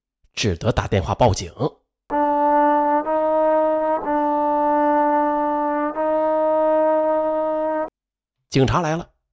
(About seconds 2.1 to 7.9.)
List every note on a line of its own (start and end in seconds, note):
2.10 3.04 D4
3.04 4.01 D#4
4.04 5.94 D4
5.94 7.88 D#4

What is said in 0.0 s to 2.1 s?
只得打电话报警。